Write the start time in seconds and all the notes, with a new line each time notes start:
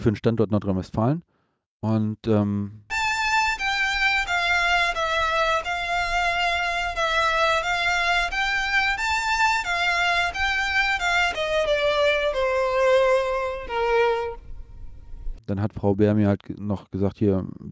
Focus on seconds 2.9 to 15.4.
2.90 A5
3.58 G5
4.26 F5
4.94 E5
5.64 F5
6.95 E5
7.63 F5
8.31 G5
8.97 A5
9.64 F5
10.34 G5
10.99 F5
11.34 D#5
11.66 D5
12.33 C5
13.67 A#4